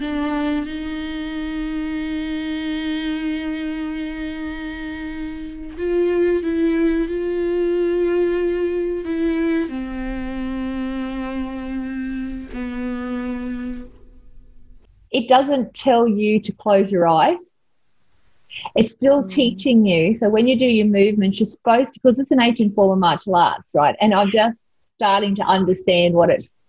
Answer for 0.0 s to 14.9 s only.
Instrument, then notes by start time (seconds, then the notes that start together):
viola
0.00 D4
0.65 D#4
5.77 F4
6.43 E4
7.08 F4
9.04 E4
9.69 C4
12.53 B3